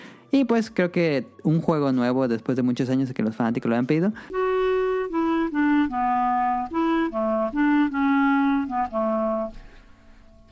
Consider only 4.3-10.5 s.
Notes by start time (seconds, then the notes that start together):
4.30 F#4
5.09 E4
5.51 D4
5.88 B3
6.70 E4
7.10 A3
7.52 D4
7.89 C#4
8.67 B3
8.90 A3